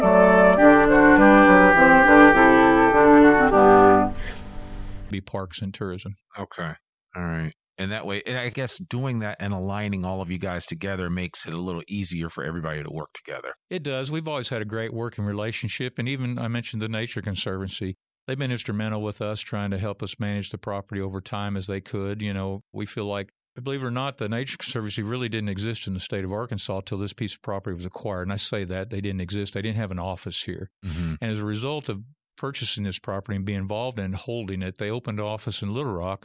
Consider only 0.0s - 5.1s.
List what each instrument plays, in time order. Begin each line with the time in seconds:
0.00 bassoon F#3, clarinet A3, oboe A4, flute D5
0.56 bassoon D3, clarinet D4, oboe G4
0.88 oboe F#4, flute C5
1.15 bassoon G3, oboe G4, flute B4
1.46 bassoon F#3
1.74 bassoon E3, clarinet C4, flute C5
2.03 bassoon D3, clarinet D4, flute B4
2.32 bassoon C3, clarinet E4, flute A4
2.91 bassoon D3, clarinet D4
3.21 oboe F#4
3.36 clarinet C4
3.47 bassoon G2, clarinet B3, oboe D4, flute G4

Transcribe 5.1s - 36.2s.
be Parks and Tourism. Okay, all right and that way and i guess doing that and aligning all of you guys together makes it a little easier for everybody to work together it does we've always had a great working relationship and even i mentioned the nature conservancy they've been instrumental with us trying to help us manage the property over time as they could you know we feel like believe it or not, the Nature Conservancy really didn't exist in the state of Arkansas until this piece of property was acquired. And I say that they didn't exist; they didn't have an office here. Mm-hmm. And as a result of purchasing this property and being involved in holding it, they opened office in Little Rock,